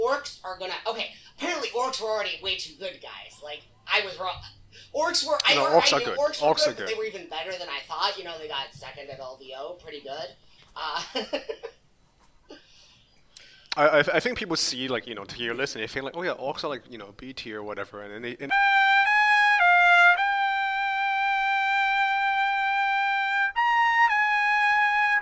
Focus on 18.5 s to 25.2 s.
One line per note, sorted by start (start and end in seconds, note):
18.50 19.05 G5
19.05 19.59 G#5
19.59 20.15 F5
20.16 23.53 G5
23.55 24.09 A#5
24.09 25.21 G#5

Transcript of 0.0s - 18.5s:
Orcs are gonna okay. Apparently, orcs were already way too good, guys. Like I was wrong. Orcs were. I, No, heard- orcs I are good. Orcs were Orcs good, are good. they were even better than I thought. You know, they got second at LVO, pretty good. Uh, I, I, I think people see like you know tier lists and they think like oh yeah orcs are like you know B tier or whatever and then they, and